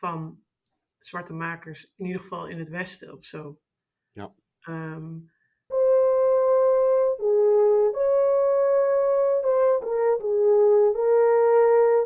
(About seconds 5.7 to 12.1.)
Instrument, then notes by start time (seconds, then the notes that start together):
horn
5.70 C5
7.19 G#4
7.93 C#5
9.43 C5
9.82 A#4
10.19 G#4
10.94 A#4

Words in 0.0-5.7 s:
van zwarte makers. In ieder geval in het Westen of zo. Ja. Um,